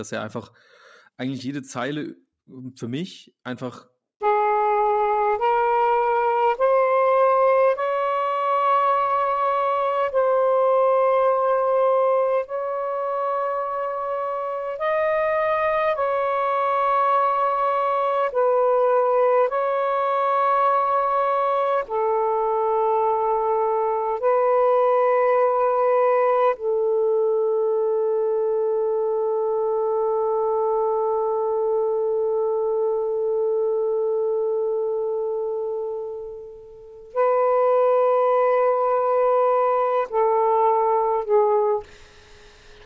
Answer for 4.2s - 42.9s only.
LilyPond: \new Staff \with { instrumentName = "saxophone" } { \time 4/4 \tempo 4 = 51 gis'4 ais'4 c''4 cis''4~ | cis''4 c''2 cis''4~ | cis''4 dis''4 cis''2 | b'4 cis''2 a'4~ |
a'4 b'2 a'4~ | a'1~ | a'1 | b'2~ b'8 a'4 gis'8 | }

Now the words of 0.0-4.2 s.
dass er einfach eigentlich jede Zeile für mich einfach